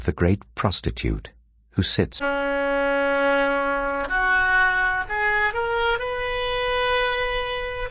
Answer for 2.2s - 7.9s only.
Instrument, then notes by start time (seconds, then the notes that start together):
oboe
2.20 C#4
4.08 F#4
5.08 G#4
5.53 A#4
5.98 B4